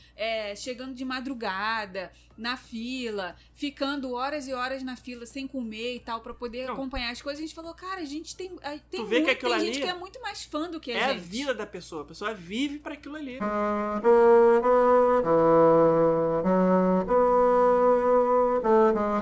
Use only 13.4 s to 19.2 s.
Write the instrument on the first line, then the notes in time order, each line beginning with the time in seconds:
bassoon
13.40 G#3
14.03 A#3
14.61 B3
15.23 E3
16.43 F#3
17.07 B3
18.63 A3
18.94 G#3